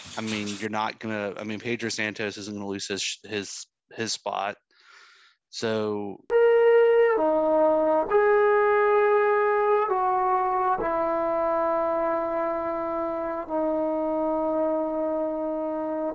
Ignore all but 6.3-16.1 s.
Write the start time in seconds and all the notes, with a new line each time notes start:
6.30 A#4
7.17 D#4
8.10 G#4
9.89 F#4
10.80 E4
13.47 D#4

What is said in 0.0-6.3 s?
I mean, you're not gonna. I mean, Pedro Santos isn't gonna lose his his his spot. So